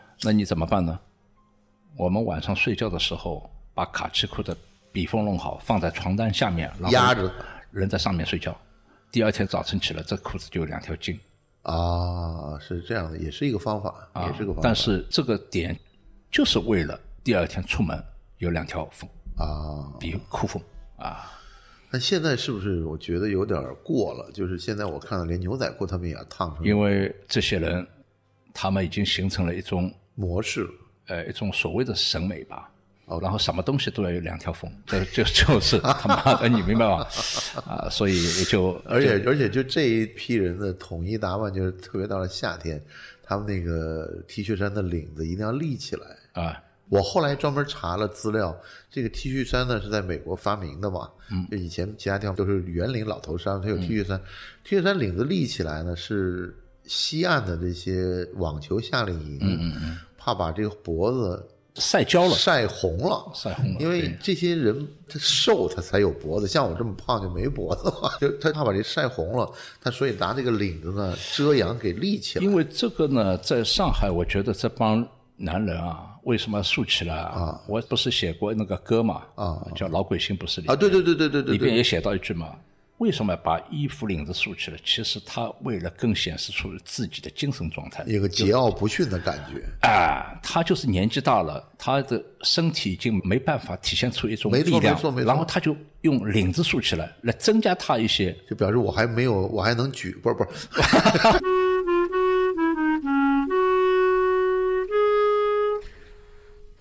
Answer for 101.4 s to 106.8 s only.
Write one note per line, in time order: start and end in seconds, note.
101.40 101.84 F#4
101.84 102.07 F4
102.09 102.54 F#4
102.54 102.74 E4
102.74 102.97 D#4
103.02 103.47 C#4
103.47 104.86 F#4
104.87 105.80 G#4